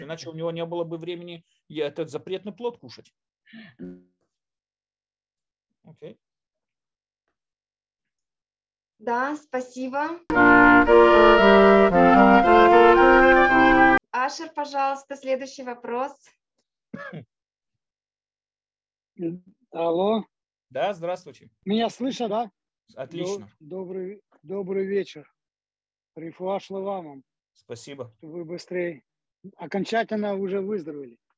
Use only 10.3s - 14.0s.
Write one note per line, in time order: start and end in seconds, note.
10.30 10.85 A#2
10.30 10.86 D4
10.30 10.85 F4
10.30 10.83 A#4
10.85 11.12 A#3
10.85 11.39 F4
10.85 11.90 A#4
10.85 11.37 D5
11.12 11.38 A3
11.37 11.89 G3
11.37 11.91 G4
11.37 11.89 E5
11.89 12.14 F3
11.89 12.43 C4
11.89 12.16 A4
11.89 12.94 F5
12.14 12.40 G3
12.14 12.42 A#4
12.42 12.70 A3
12.42 13.48 F4
12.42 12.69 C5
12.70 12.96 A#3
12.70 12.96 A4
12.94 13.47 C4
12.94 13.21 A#4
12.94 13.98 G5
13.21 13.34 C5
13.35 13.48 D5
13.47 13.98 C3
13.47 13.98 E4
13.47 13.75 C5
13.76 13.98 G4